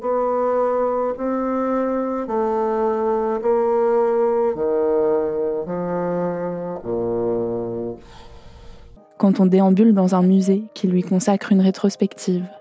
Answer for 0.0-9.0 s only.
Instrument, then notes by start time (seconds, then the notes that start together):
bassoon
0.00 B3
1.17 C4
2.27 A3
3.41 A#3
4.54 D#3
5.66 F3
6.82 A#2